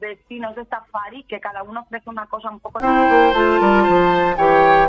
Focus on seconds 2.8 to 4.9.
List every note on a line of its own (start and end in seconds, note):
2.80 3.06 C4
2.80 3.33 E4
2.80 3.60 C5
2.80 3.33 G5
3.09 3.32 A#3
3.32 3.58 A3
3.32 4.37 F4
3.32 4.36 A5
3.60 3.86 G3
3.60 3.83 A#4
3.83 4.37 F3
3.83 4.35 C5
4.36 4.88 E3
4.36 4.88 G4
4.36 4.88 C#5
4.36 4.88 G5